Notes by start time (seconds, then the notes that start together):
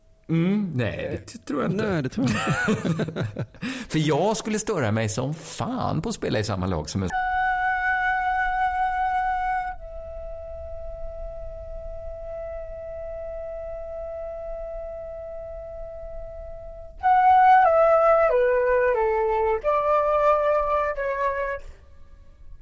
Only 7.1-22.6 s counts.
7.10 F#5
9.73 E5
17.01 F#5
17.65 E5
18.29 B4
18.94 A4
19.63 D5
20.95 C#5